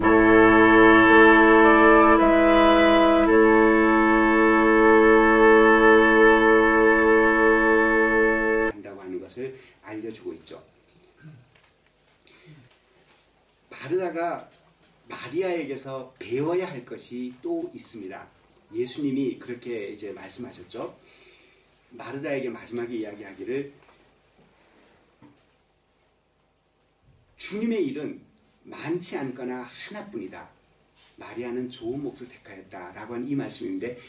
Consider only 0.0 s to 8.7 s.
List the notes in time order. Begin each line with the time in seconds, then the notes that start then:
0.00 A2 E4 A4 C#5
1.09 A3
1.63 D5
2.17 G#3 B4 E5
3.26 A3 A4 C#5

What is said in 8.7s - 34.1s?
한다고 하는 것을 알려주고 있죠. 마르다가 마리아에게서 배워야 할 것이 또 있습니다. 예수님이 그렇게 이제 말씀하셨죠. 마르다에게 마지막에 이야기하기를 주님의 일은 많지 않거나 하나뿐이다. 마리아는 좋은 몫을 택하였다라고 하는 이 말씀인데